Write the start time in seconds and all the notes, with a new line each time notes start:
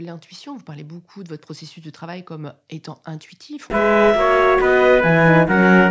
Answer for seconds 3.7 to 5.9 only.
3.70 G#3 G#4 B4 E5
4.14 A#3 F#4 C#5
4.60 B3 B4 D#5
5.01 E3 E4 G#5
5.25 D#4
5.47 F#3 C#4 A#4 F#5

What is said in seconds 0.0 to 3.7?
l'intuition. Vous parlez beaucoup de votre processus de travail comme étant intuitif.